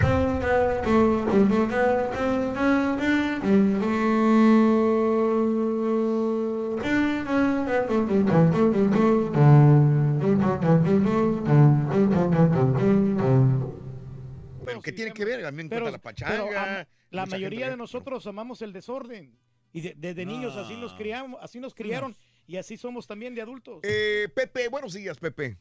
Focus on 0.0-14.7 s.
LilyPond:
\new Staff \with { instrumentName = "double bass" } { \time 4/4 \tempo 4 = 141 c'4 b4 a4 g8 a8 | b4 c'4 cis'4 d'4 | g4 a2.~ | a1 |
d'4 cis'4 b8 a8 g8 e8 | a8 g8 a4 d2 | g8 fis8 e8 g8 a4 d4 | g8 f8 e8 c8 g4 c4 | }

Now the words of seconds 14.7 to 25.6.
Pero ¿qué tiene que ver? A mí me encanta la pachanga, pero, am- la mayoría gente- de nosotros amamos el desorden. Y de- desde niños así nos criamos, así nos criaron. Y así somos también de adultos. Eh, Pepe, buenos días, Pepe.